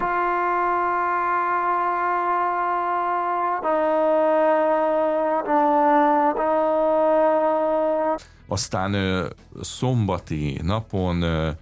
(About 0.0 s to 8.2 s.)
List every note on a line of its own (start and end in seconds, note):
0.00 3.62 F4
3.62 5.44 D#4
5.44 6.35 D4
6.37 8.18 D#4